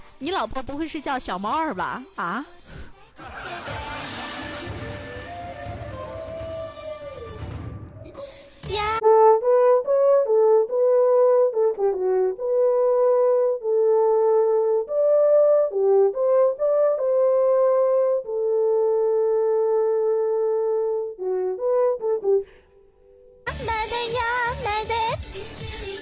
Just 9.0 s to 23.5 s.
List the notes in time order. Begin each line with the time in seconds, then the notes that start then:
9.01 A4
9.41 B4
9.84 C#5
10.26 A4
10.69 B4
11.53 A4
11.77 G4
11.93 F#4
12.38 B4
13.61 A4
14.87 D5
15.71 G4
16.13 C5
16.58 D5
16.98 C5
18.25 A4
21.18 F#4
21.57 B4
22.00 A4
22.23 G4